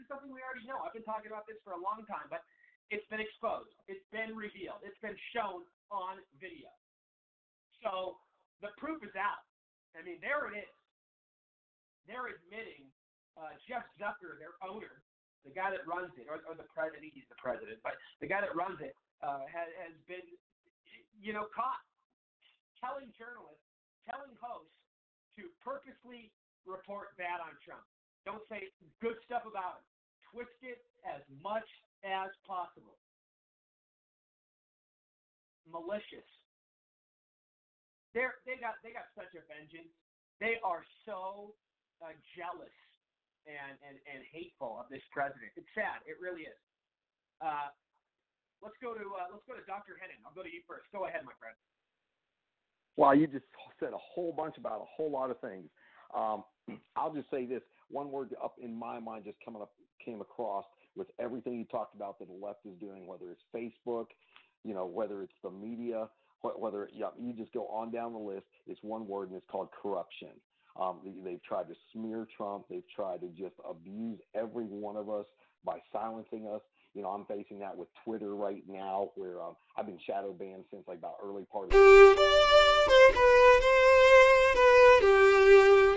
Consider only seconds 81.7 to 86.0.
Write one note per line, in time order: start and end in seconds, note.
81.72 82.16 G4
82.16 82.88 D5
82.88 83.12 C5
83.15 83.60 B4
83.60 84.54 C5
84.54 85.01 B4
85.01 85.96 G4